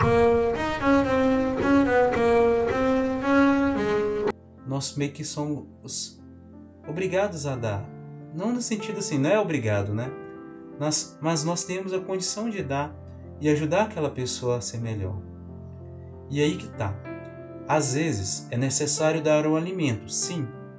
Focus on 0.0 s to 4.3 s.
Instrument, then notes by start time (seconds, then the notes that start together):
double bass
0.01 A#3
0.55 D#4
0.81 C#4
1.04 C4
1.62 C#4
1.86 B3
2.14 A#3
2.71 C4
3.21 C#4
3.75 G#3